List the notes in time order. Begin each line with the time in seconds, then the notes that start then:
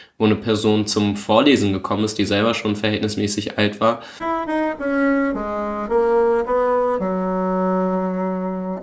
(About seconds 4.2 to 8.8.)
4.20 E4
4.47 D#4
4.79 C#4
5.34 G#3
5.88 A#3
6.45 B3
6.99 F#3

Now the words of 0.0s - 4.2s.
wo eine Person zum Vorlesen gekommen ist, die selber schon verhältnismäßig alt war.